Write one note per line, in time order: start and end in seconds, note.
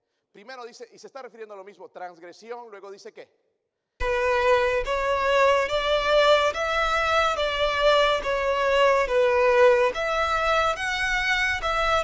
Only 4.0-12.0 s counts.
4.00 4.84 B4
4.85 5.69 C#5
5.69 6.53 D5
6.54 7.36 E5
7.36 8.21 D5
8.23 9.07 C#5
9.07 9.92 B4
9.94 10.76 E5
10.76 11.60 F#5
11.62 12.03 E5